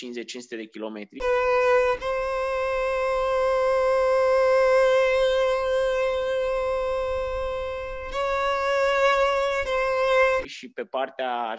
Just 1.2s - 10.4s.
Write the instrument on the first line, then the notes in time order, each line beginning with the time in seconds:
violin
1.20 B4
2.00 C5
8.11 C#5
9.65 C5